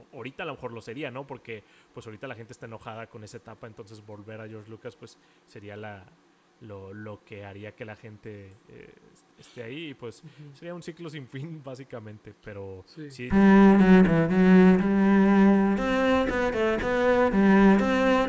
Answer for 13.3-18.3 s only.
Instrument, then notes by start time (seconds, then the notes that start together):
cello
13.31 G3
13.79 F#3
14.07 E3
14.29 F#3
14.79 G3
15.77 C4
16.29 B3
16.53 A3
16.81 B3
17.31 G3
17.79 C4